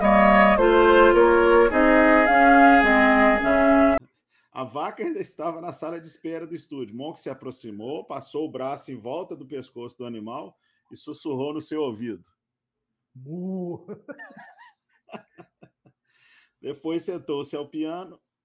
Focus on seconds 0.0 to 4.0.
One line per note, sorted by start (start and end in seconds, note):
0.00 0.57 G3
0.00 0.58 A#3
0.00 0.58 C#5
0.00 0.56 D#5
0.56 1.13 A3
0.56 1.69 F4
0.56 1.13 C5
1.13 1.69 A#3
1.13 1.69 A#4
1.13 1.71 C#5
1.69 2.28 C4
1.69 2.26 D#4
1.69 3.96 G#4
1.69 2.26 D#5
2.26 2.82 C#4
2.26 2.81 C#4
2.26 2.83 F5
2.81 3.39 G#3
2.81 3.38 C4
2.81 3.40 D#5
3.40 3.98 C#3
3.40 3.97 C#4
3.40 3.98 E5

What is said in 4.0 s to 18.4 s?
A vaca ainda estava na sala de espera do estúdio. Monk se aproximou, passou o braço em volta do pescoço do animal e sussurrou no seu ouvido. Depois sentou-se ao piano,